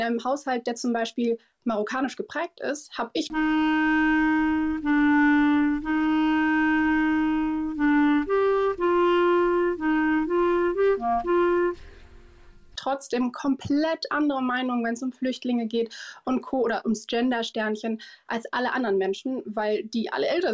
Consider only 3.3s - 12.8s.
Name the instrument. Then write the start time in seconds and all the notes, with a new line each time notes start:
clarinet
3.30 D#4
4.82 D4
5.81 D#4
7.75 D4
8.25 G4
8.77 F4
9.76 D#4
10.26 F4
10.74 G4
10.97 A#3
11.24 F4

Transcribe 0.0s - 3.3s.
einem Haushalt, der zum Beispiel marokkanisch geprägt ist, habe ich